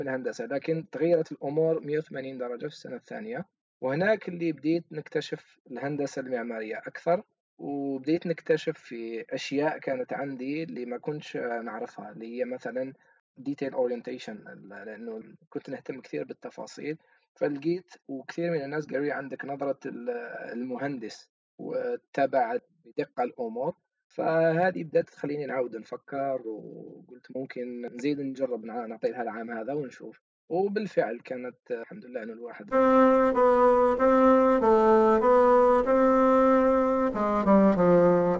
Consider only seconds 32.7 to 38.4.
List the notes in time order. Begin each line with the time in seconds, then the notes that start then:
32.71 C4
33.33 B3
33.98 C4
34.60 A3
35.20 B3
35.85 C4
37.14 G#3
37.44 G3
37.75 F3